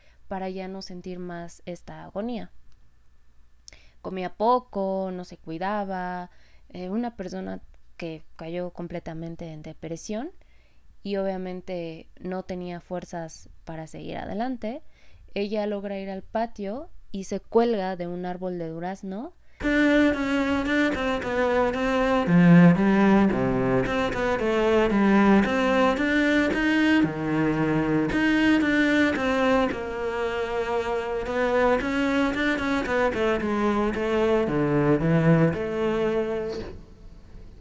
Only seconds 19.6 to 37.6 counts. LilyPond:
\new Staff \with { instrumentName = "cello" } { \time 4/4 \tempo 4 = 113 d'4 cis'4 d'8 c'8 b4 | c'4 f4 g4 c4 | c'8 b8 a4 g4 c'4 | d'4 dis'4 dis2 |
dis'4 d'4 c'4 ais4~ | ais2 b4 cis'4 | d'8 cis'8 b8 a8 gis4 a4 | d4 e4 a2 | }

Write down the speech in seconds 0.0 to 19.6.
para ya no sentir más esta agonía. Comía poco, no se cuidaba, eh, una persona que cayó completamente en depresión y obviamente no tenía fuerzas para seguir adelante. Ella logra ir al patio y se cuelga de un árbol de durazno